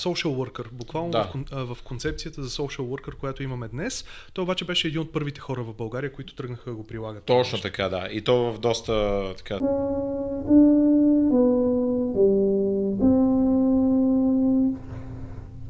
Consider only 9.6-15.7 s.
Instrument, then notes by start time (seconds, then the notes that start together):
tuba
9.60 C#4
10.47 D4
11.30 B3
12.14 G3
13.00 C4